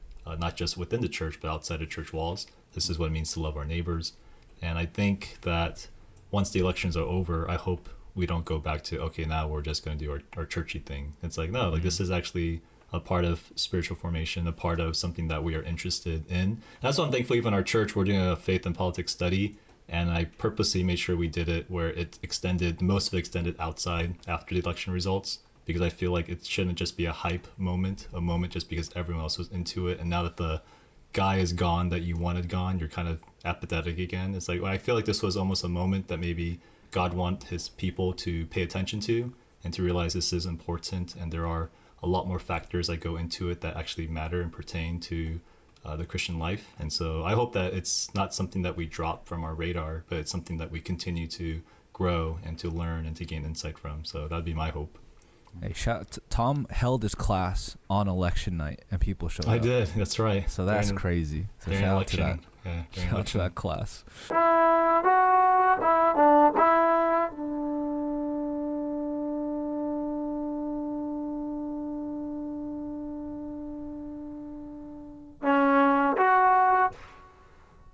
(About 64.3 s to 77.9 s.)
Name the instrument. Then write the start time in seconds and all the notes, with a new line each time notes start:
trombone
64.30 E4
65.03 F#4
65.81 E4
66.15 D4
66.57 E4
67.30 D4
75.42 C#4
76.17 F#4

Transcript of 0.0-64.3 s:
uh, not just within the church, but outside of church walls. This is what it means to love our neighbors. And I think that once the elections are over, I hope we don't go back to, okay, now we're just going to do our, our churchy thing. It's like, no, mm-hmm. like this is actually a part of spiritual formation, a part of something that we are interested in. And that's why I'm thankful even our church, we're doing a faith and politics study. And I purposely made sure we did it where it extended, most of it extended outside after the election results because I feel like it shouldn't just be a hype moment, a moment just because everyone else was into it. And now that the guy is gone that you wanted gone, you're kind of apathetic again. It's like well, I feel like this was almost a moment that maybe God want his people to pay attention to and to realize this is important and there are a lot more factors that go into it that actually matter and pertain to uh, the Christian life. And so I hope that it's not something that we drop from our radar, but it's something that we continue to grow and to learn and to gain insight from. So that'd be my hope. Hey, shout, Tom held his class on election night, and people showed I up. I did. That's right. So that's during, crazy. So shout out to that. Yeah, shout out to that class.